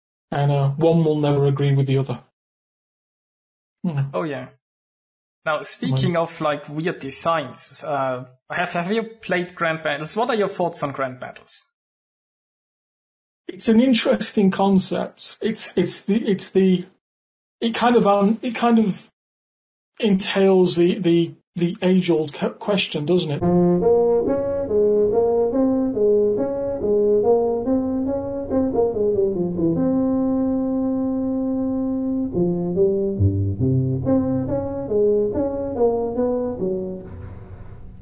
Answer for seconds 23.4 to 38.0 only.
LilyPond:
\new Staff \with { instrumentName = "tuba" } { \time 4/4 \tempo 4 = 141 f4 ais4 cis'4 gis4 | ais4 c'4 gis4 cis'4 | gis4 ais4 c'4 cis'4 | c'8 ais8 gis8 g8 f8 e8 c'4~ |
c'1~ | c'4 f4 g4 g,4 | c4 c'4 cis'4 gis4 | cis'4 ais4 b4 fis4 | }